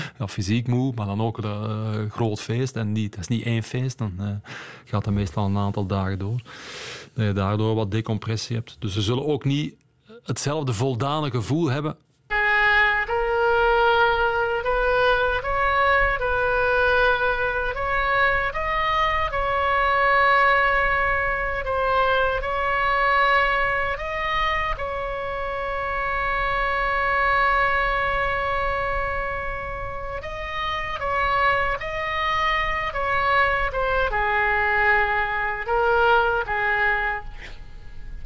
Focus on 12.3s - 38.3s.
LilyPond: \new Staff \with { instrumentName = "oboe" } { \time 4/4 \tempo 4 = 77 gis'4 ais'2 b'4 | cis''4 b'2 cis''4 | dis''4 cis''2. | c''4 cis''2 dis''4 |
cis''1~ | cis''2. dis''4 | cis''4 dis''4. cis''4 c''8 | gis'2 ais'4 gis'4 | }